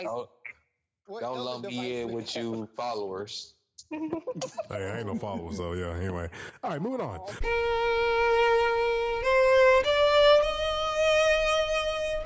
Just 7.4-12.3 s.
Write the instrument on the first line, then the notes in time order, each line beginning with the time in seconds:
violin
7.43 A#4
9.22 C5
9.84 D5
10.41 D#5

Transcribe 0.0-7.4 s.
Don't, whatever don't lump device me in with you followers. Hey, I ain't no followers, though. yeah. Anyway, all right, moving on.